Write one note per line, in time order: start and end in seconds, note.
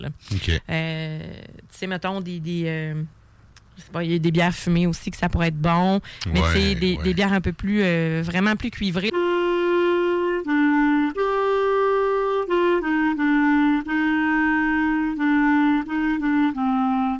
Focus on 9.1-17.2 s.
9.11 10.45 F4
10.45 11.12 D4
11.15 12.47 G4
12.47 12.81 F4
12.81 13.14 D#4
13.15 13.83 D4
13.85 15.16 D#4
15.16 15.83 D4
15.85 16.19 D#4
16.19 16.52 D4
16.53 17.19 C4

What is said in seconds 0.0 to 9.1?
là. OK. Euh, tu sais, mettons, des. des euh, il y a des bières fumées aussi que ça pourrait être bon. Mais tu sais, Ouais, des, ouais. des bières un peu plus, euh, vraiment plus cuivrées.